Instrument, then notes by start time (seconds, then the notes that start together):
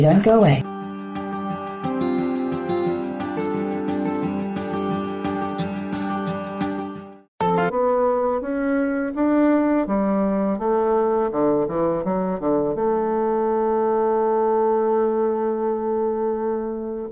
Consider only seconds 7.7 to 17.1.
bassoon
7.70 B3
8.40 C#4
9.15 D4
9.87 G3
10.58 A3
11.31 D3
11.68 E3
12.04 F#3
12.40 D3
12.74 A3